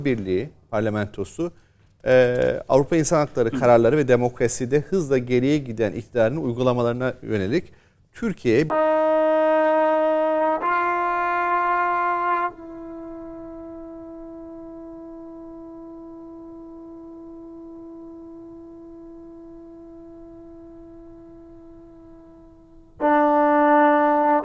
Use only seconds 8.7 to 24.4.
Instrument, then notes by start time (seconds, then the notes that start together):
trombone
8.70 D#4
10.61 F4
12.51 E4
23.00 D4